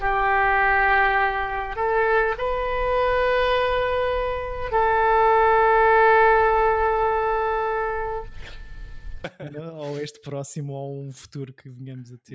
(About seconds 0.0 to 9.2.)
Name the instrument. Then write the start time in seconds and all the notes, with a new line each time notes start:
oboe
0.00 G4
1.75 A4
2.37 B4
4.71 A4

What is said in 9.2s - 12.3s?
não, ou este próximo, ou um futuro que venhamos a ter.